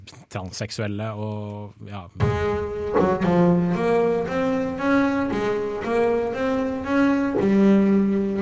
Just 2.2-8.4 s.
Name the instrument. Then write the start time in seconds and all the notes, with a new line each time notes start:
double bass
2.20 G#3
2.99 F#3
3.23 F3
3.74 A#3
4.27 C4
4.78 C#4
5.31 G#3
5.84 A#3
6.33 C4
6.84 C#4
7.39 G3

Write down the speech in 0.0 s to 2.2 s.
transseksuelle og ja,